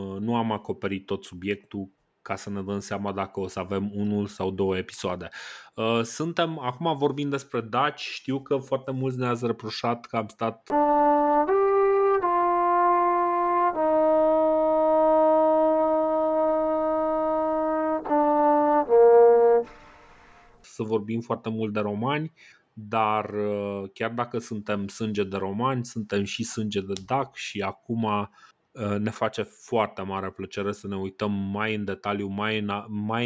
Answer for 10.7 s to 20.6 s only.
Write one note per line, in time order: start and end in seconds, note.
10.70 11.47 D4
11.47 12.21 G4
12.21 13.74 F4
13.74 18.02 D#4
18.08 18.86 D4
18.86 19.64 A#3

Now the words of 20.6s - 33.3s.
să vorbim foarte mult de romani, dar uh, chiar dacă suntem sânge de romani, suntem și sânge de dac și acum Uh, ne face foarte mare plăcere să ne uităm mai în detaliu, mai, în, mai